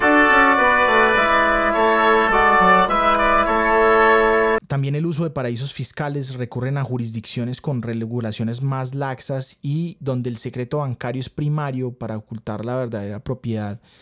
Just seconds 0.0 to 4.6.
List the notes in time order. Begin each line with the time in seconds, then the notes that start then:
0.00 D4 F#4 A4 D5
0.30 C#4
0.57 B3 B4
0.86 A3
1.16 G#3 E4
1.73 A3 A4 C#5
2.28 G#3 F#4 D5
2.59 F#3
2.87 G#3 E4 B4 E5
3.17 D5
3.45 A3 A4 C#5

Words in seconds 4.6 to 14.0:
También el uso de paraísos fiscales recurren a jurisdicciones con regulaciones más laxas y donde el secreto bancario es primario para ocultar la verdadera propiedad